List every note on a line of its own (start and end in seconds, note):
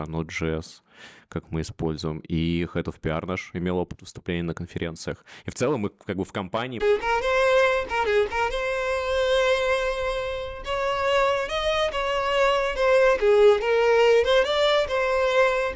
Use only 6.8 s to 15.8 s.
6.80 6.99 G#4
7.01 7.21 A#4
7.21 7.85 C5
7.89 8.05 A#4
8.05 8.26 G#4
8.30 8.50 A#4
8.50 10.63 C5
10.64 11.48 C#5
11.48 11.91 D#5
11.92 12.75 C#5
12.75 13.18 C5
13.19 13.61 G#4
13.61 14.24 A#4
14.24 14.44 C5
14.44 14.87 D5
14.88 15.73 C5